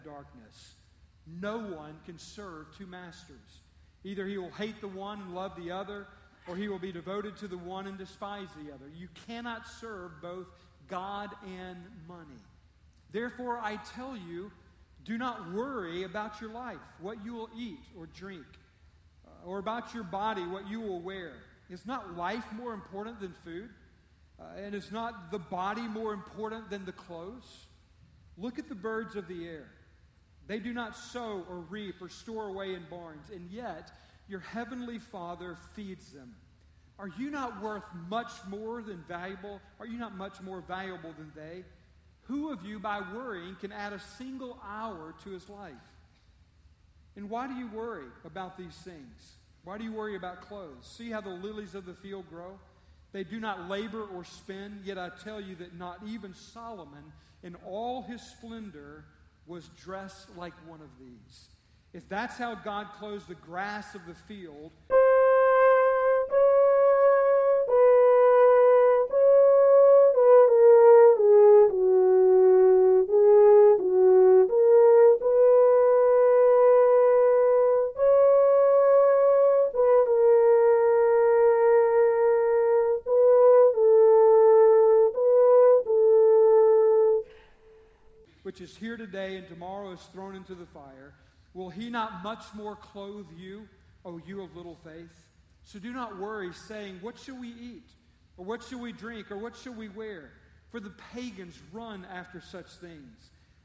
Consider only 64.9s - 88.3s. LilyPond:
\new Staff \with { instrumentName = "horn" } { \time 4/4 \tempo 4 = 86 c''2 cis''2 | b'2 cis''4. b'8 | ais'4 gis'8. fis'2 gis'16~ | gis'8. fis'4 ais'4 b'4~ b'16~ |
b'2~ b'8. cis''4~ cis''16~ | cis''4~ cis''16 b'8 ais'2~ ais'16~ | ais'2 b'4 a'4~ | a'4 b'4 a'2 | }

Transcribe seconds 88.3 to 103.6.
which is here today and tomorrow is thrown into the fire, will he not much more clothe you, O you of little faith? So do not worry, saying, What shall we eat? Or what shall we drink? Or what shall we wear? For the pagans run after such things.